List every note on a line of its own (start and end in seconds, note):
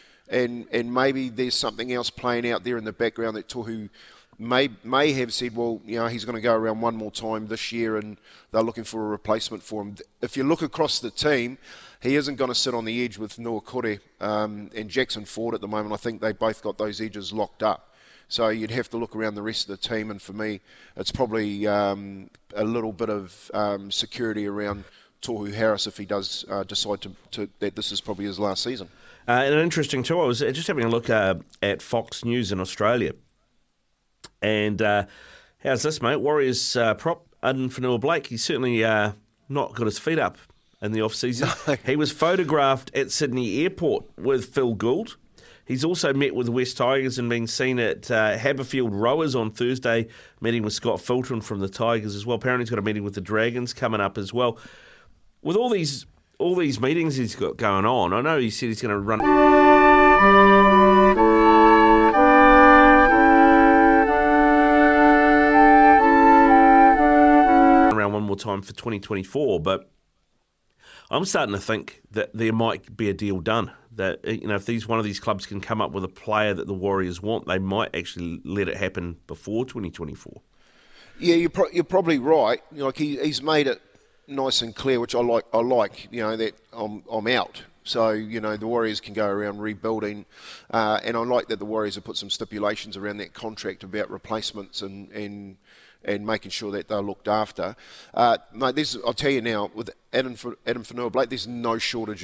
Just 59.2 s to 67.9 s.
59.20 60.17 D4
59.20 60.18 F#4
59.20 61.15 D5
59.20 60.17 A5
60.17 61.14 G3
60.17 60.66 G4
60.17 61.14 B5
60.66 61.15 F#4
61.14 62.11 A3
61.14 62.12 E4
61.14 62.12 C#5
61.14 62.12 A5
62.12 63.10 B3
62.12 63.07 D4
62.12 63.09 D5
62.12 64.05 G5
63.07 64.06 C#4
63.07 64.04 E4
63.07 67.91 A4
64.05 65.97 D4
64.05 65.99 D4
64.05 65.50 F#5
65.53 65.99 G5
65.97 66.93 C#4
65.97 66.96 E4
65.97 66.47 A5
66.48 66.95 G5
66.95 67.44 D4
66.95 67.91 F#5
67.44 67.91 C#4
67.44 67.91 E4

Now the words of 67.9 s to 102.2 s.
around one more time for 2024, but I'm starting to think that there might be a deal done. That you know, if these one of these clubs can come up with a player that the Warriors want, they might actually let it happen before 2024. Yeah, you're, pro- you're probably right. Like he, he's made it nice and clear, which I like. I like. You know that I'm I'm out. So you know the Warriors can go around rebuilding, uh, and I like that the Warriors have put some stipulations around that contract about replacements and and and making sure that they're looked after. Uh, mate, this I'll tell you now with Adam Adam Fonua Blake, there's no shortage